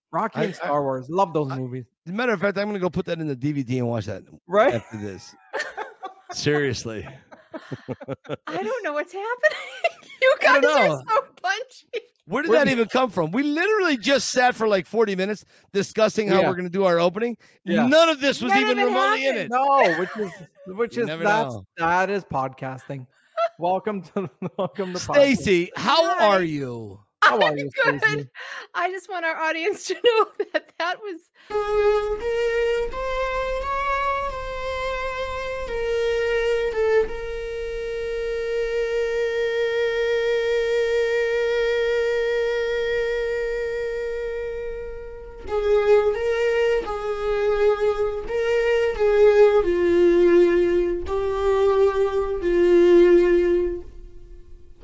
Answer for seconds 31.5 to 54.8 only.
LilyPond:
\new Staff \with { instrumentName = "viola" } { \time 4/4 \tempo 4 = 86 gis'4 ais'4 c''4 cis''4 | c''2 ais'4. a'8 | ais'1~ | ais'1~ |
ais'1 | gis'4 ais'4 gis'2 | ais'4 gis'4 f'2 | g'2 f'2 | }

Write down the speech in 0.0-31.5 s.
Rocky I- and Star Wars. Love those movies. As a matter of fact, I'm gonna go put that in the DVD and watch that Right? after this. Seriously. I don't know what's happening. you I guys are know. so punchy. Where did Where that even come from? We literally just sat for like 40 minutes discussing how Yeah. we're gonna do our opening. Yeah. None of this was None even of it remotely in it. No, which is which You is never that's know. that is podcasting. Welcome to welcome to. Stacy, how Hi. are you? How are I'm you, good. Stacey? I just want our audience to know that that was